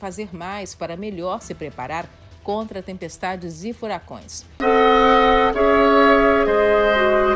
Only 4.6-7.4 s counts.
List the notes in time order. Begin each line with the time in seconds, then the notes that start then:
4.60 C4 A4 D#5 F#5
5.53 C#4 G#4 C#5 E5
6.45 G#3 C5 D#5
6.95 F#4